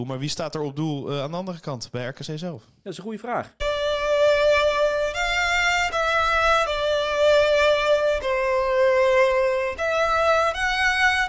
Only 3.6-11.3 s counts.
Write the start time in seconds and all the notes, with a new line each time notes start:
3.60 D5
5.13 F5
5.91 E5
6.66 D5
8.21 C5
9.77 E5
10.53 F#5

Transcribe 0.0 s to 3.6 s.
Maar wie staat er op doel uh, aan de andere kant, bij RKC zelf? Dat is een goede vraag.